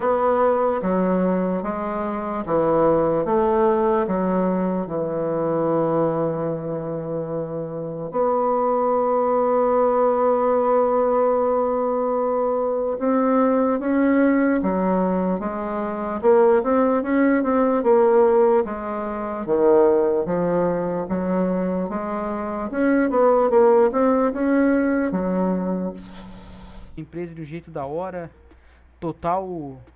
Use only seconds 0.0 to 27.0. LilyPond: \new Staff \with { instrumentName = "bassoon" } { \time 4/4 \tempo 4 = 74 b4 fis4 gis4 e4 | a4 fis4 e2~ | e2 b2~ | b1 |
c'4 cis'4 fis4 gis4 | ais8 c'8 cis'8 c'8 ais4 gis4 | dis4 f4 fis4 gis4 | cis'8 b8 ais8 c'8 cis'4 fis4 | }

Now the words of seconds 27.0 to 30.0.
empresa de um jeito da hora, total